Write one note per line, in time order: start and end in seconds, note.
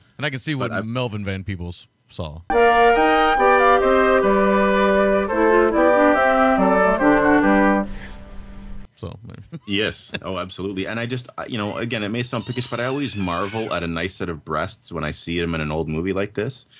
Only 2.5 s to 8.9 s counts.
2.50 2.93 A#3
2.50 3.38 A#4
2.50 2.93 D5
2.50 2.95 F5
2.94 3.37 D#4
2.94 3.37 D#5
2.94 3.59 G5
3.37 3.79 B3
3.37 5.29 G4
3.37 3.80 D5
3.59 3.79 F5
3.79 4.22 C4
3.79 4.21 C5
3.79 4.22 D#5
4.21 5.29 G3
4.21 5.27 B4
4.21 5.28 D5
5.27 5.73 A3
5.27 5.49 E4
5.27 5.70 A4
5.27 5.71 C5
5.49 5.69 F4
5.69 6.14 B3
5.69 5.90 E4
5.69 6.15 D5
5.75 6.59 G4
5.95 6.15 D4
6.14 6.56 C4
6.14 6.79 C4
6.14 6.57 E5
6.57 6.99 F#3
6.57 6.98 A4
6.57 6.97 D5
6.81 7.00 A3
6.97 7.42 D3
6.97 7.85 D4
6.97 7.20 G4
6.97 7.40 C5
7.23 7.41 F#4
7.40 7.85 G3
7.40 7.84 G4
7.40 7.83 B4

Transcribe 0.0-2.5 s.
and I can see what Melvin Van Peebles saw.